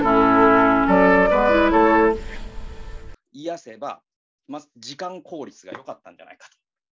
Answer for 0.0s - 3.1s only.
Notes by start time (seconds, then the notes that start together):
0.00 A2 C#4 E4 A4
0.86 F#3 A4 D5
1.30 G#3 B3 B4
1.49 E4
1.70 A3 A4 C#5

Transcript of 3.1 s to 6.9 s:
癒せば、まず時間効率が良かったんじゃないかと。